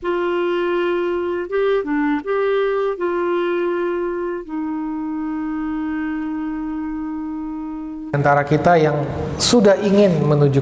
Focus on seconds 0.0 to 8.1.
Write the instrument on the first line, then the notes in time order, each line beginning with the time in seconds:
clarinet
0.02 F4
1.49 G4
1.84 D4
2.24 G4
2.97 F4
4.44 D#4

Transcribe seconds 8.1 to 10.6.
antara kita yang sudah ingin menuju